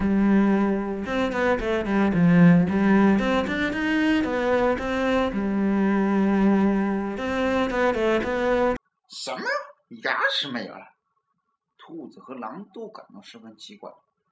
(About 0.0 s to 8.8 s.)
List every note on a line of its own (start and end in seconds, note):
0.00 1.05 G3
1.05 1.32 C4
1.32 1.59 B3
1.60 1.85 A3
1.85 2.12 G3
2.14 2.67 F3
2.69 3.19 G3
3.19 3.45 C4
3.47 3.72 D4
3.72 4.24 D#4
4.24 4.77 B3
4.78 5.31 C4
5.32 7.17 G3
7.17 7.70 C4
7.70 7.94 B3
7.94 8.21 A3
8.23 8.76 B3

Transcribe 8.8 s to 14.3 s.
：“什么？牙齿没有了？”兔子和狼都感到十分奇怪，